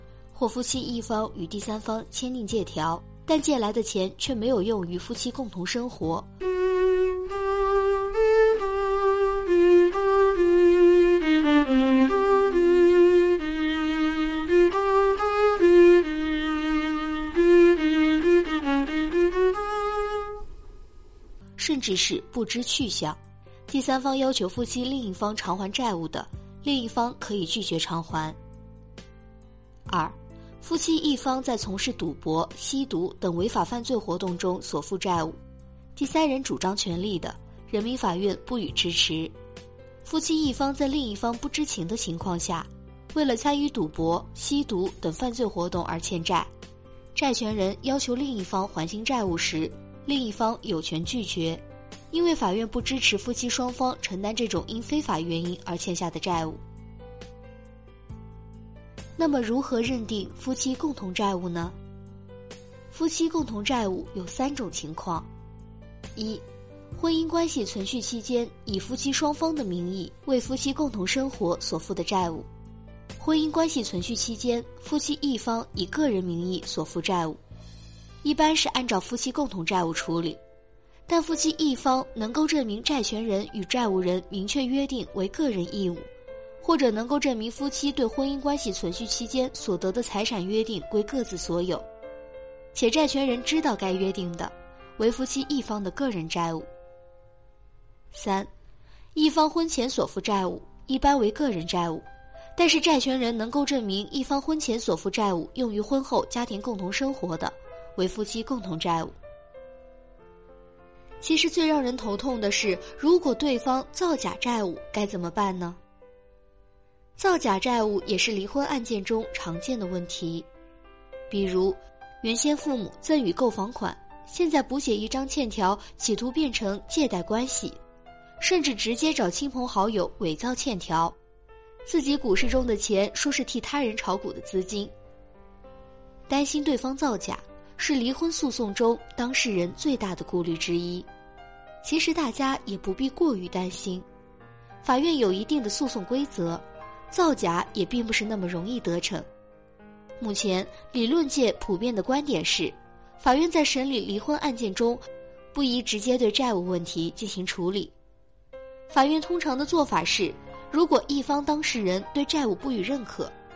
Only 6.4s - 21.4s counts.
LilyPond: \new Staff \with { instrumentName = "viola" } { \time 4/4 \tempo 4 = 137 fis'2 g'2 | a'4 g'2 f'4 | g'4 f'2 dis'8 d'8 | c'4 g'4 f'2 |
dis'2~ dis'8 f'8 g'4 | gis'4 f'4 dis'2~ | dis'4 f'4 dis'4 f'8 dis'8 | cis'8 dis'8 f'8 fis'8 gis'2 | }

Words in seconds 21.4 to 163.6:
甚至是不知去向，第三方要求夫妻另一方偿还债务的，另一方可以拒绝偿还。二，夫妻一方在从事赌博、吸毒等违法犯罪活动中所负债务，第三人主张权利的，人民法院不予支持。夫妻一方在另一方不知情的情况下，为了参与赌博、吸毒等犯罪活动而欠债，债权人要求另一方还清债务时。另一方有权拒绝，因为法院不支持夫妻双方承担这种因非法原因而欠下的债务。那么，如何认定夫妻共同债务呢？夫妻共同债务有三种情况：一、婚姻关系存续期间以夫妻双方的名义为夫妻共同生活所负的债务；婚姻关系存续期间夫妻一方以个人名义所负债务。一般是按照夫妻共同债务处理，但夫妻一方能够证明债权人与债务人明确约定为个人义务，或者能够证明夫妻对婚姻关系存续期间所得的财产约定归各自所有，且债权人知道该约定的，为夫妻一方的个人债务。三，一方婚前所负债务一般为个人债务，但是债权人能够证明一方婚前所负债务用于婚后家庭共同生活的。为夫妻共同债务。其实最让人头痛的是，如果对方造假债务该怎么办呢？造假债务也是离婚案件中常见的问题，比如原先父母赠与购房款，现在补写一张欠条，企图变成借贷关系，甚至直接找亲朋好友伪造欠条，自己股市中的钱说是替他人炒股的资金，担心对方造假。是离婚诉讼中当事人最大的顾虑之一。其实大家也不必过于担心，法院有一定的诉讼规则，造假也并不是那么容易得逞。目前理论界普遍的观点是，法院在审理离婚案件中，不宜直接对债务问题进行处理。法院通常的做法是，如果一方当事人对债务不予认可，